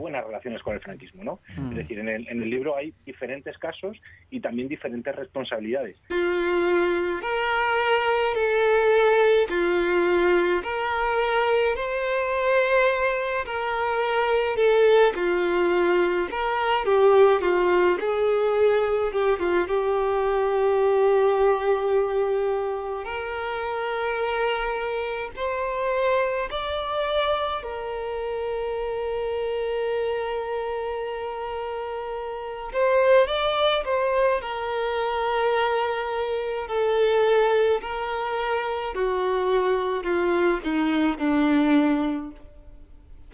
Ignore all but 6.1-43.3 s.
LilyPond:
\new Staff \with { instrumentName = "violin" } { \time 4/4 \tempo 4 = 53 f'4 ais'4 a'4 f'4 | ais'4 c''4. ais'4 a'8 | f'4 ais'8 g'8 f'8 gis'4 g'16 f'16 | g'2. ais'4~ |
ais'4 c''4 d''4 ais'4~ | ais'2.~ ais'8 c''8 | d''8 c''8 ais'2 a'4 | ais'4 fis'4 f'8 dis'8 d'4 | }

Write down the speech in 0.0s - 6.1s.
buenas relaciones con el franquismo, ¿no? Mm. Es decir, en el, en el libro hay diferentes casos y también diferentes responsabilidades.